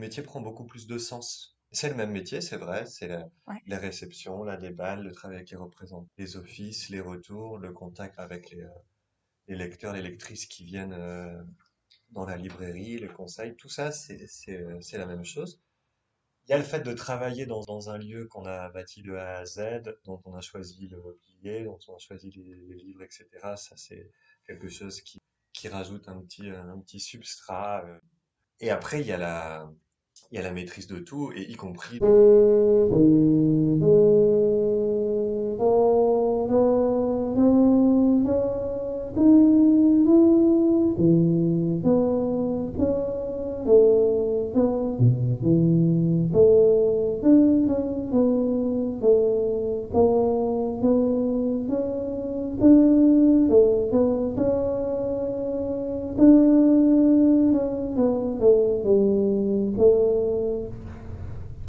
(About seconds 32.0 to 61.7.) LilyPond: \new Staff \with { instrumentName = "tuba" } { \time 4/4 \tempo 4 = 67 gis4 dis4 gis2 | ais4 b4 c'4 cis'4 | dis'4 e'4 e4 b4 | cis'4 a4 b8 b,8 e4 |
a4 d'8 cis'8 b4 a4 | ais4 b4 cis'4 d'4 | a8 b8 cis'2 d'4~ | d'8 cis'8 b8 a8 g4 a4 | }